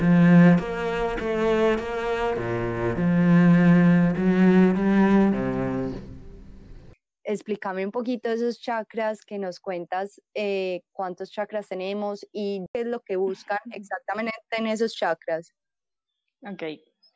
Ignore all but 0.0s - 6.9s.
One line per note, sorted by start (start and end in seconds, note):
0.00 0.58 F3
0.58 1.17 A#3
1.19 1.78 A3
1.78 2.37 A#3
2.37 2.96 A#2
2.96 4.14 F3
4.16 4.75 F#3
4.75 5.32 G3
5.32 5.91 C3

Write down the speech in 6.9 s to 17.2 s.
explícame un poquito esos chakras que nos cuentas, eh, cuántos chakras tenemos y qué es lo que buscan exactamente en esos chakras. Ok.